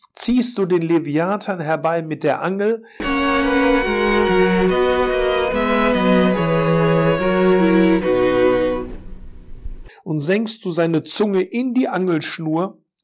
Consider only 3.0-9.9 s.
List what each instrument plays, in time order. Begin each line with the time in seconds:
3.00 cello A#3, viola C#4, violin C#5 F#5
3.44 violin B4
3.81 cello G#3, viola F#4, violin A#4
4.28 cello F#3
4.68 cello B3, violin B4 D#5
5.10 cello A#3
5.52 cello G#3, viola B3, violin E5
5.93 cello F#3, violin D#5
6.32 cello E3, viola G#4, violin C#5
7.18 cello F#3, viola F#4, violin A#4
7.59 viola E4
8.01 cello B2, viola D#4, violin F#4 B4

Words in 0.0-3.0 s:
Ziehst du den Leviathan herbei mit der Angel